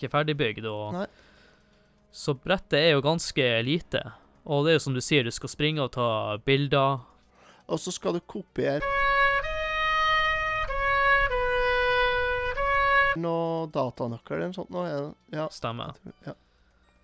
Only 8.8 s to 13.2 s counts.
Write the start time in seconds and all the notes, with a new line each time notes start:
8.80 C#5
9.42 D#5
10.68 C#5
11.29 B4
12.56 C#5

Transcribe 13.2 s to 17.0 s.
noe datanøkkel eller noe sånt. Nå, det- ja, Stemmer. ja.